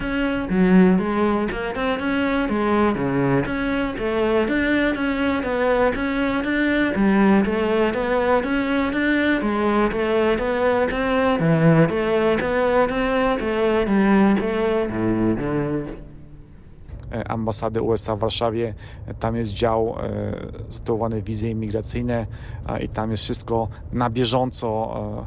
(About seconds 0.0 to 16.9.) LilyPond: \new Staff \with { instrumentName = "cello" } { \time 4/4 \tempo 4 = 121 cis'4 fis4 gis4 ais8 c'8 | cis'4 gis4 cis4 cis'4 | a4 d'4 cis'4 b4 | cis'4 d'4 g4 a4 |
b4 cis'4 d'4 gis4 | a4 b4 c'4 e4 | a4 b4 c'4 a4 | g4 a4 a,4 d4 | }